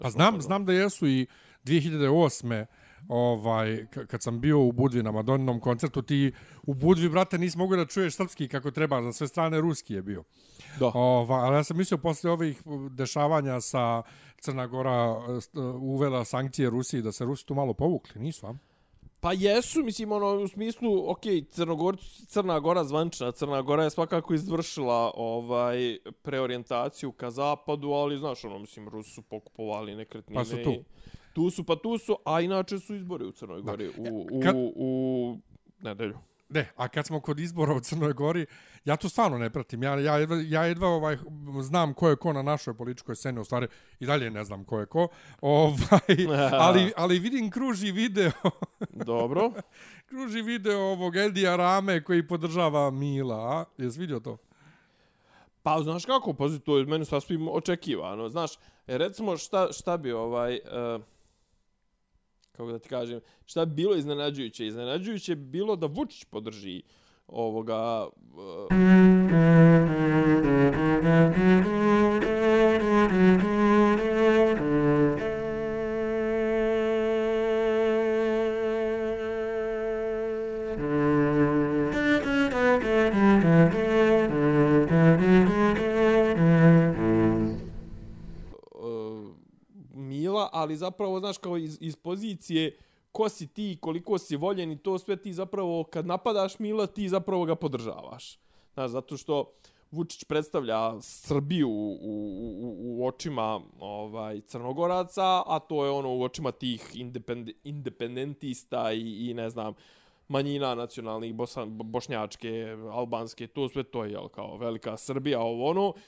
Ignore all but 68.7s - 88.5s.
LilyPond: \new Staff \with { instrumentName = "cello" } { \time 4/4 \tempo 4 = 102 fis4 e4 dis4 cis8 dis8 | e8 fis8 gis4 a4 gis8 fis8 | gis4 a4 d4 a4~ | a1~ |
a1~ | a8 d2 d'8 cis'8 b8 | a8 g8 e8 a4 d4 e8 | fis8 gis8 a4 e4 a,4 | }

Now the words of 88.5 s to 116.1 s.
uh, Mila, ali zapravo, znaš, kao iz, iz pozicije ko si ti, koliko si voljen i to sve ti zapravo, kad napadaš Mila, ti zapravo ga podržavaš. Znaš, zato što Vučić predstavlja Srbiju u, u, u, očima ovaj Crnogoraca, a to je ono u očima tih independ, independentista i, i ne znam, manjina nacionalnih, bosan, bošnjačke, albanske, to sve to je jel, kao velika Srbija, ovo ono.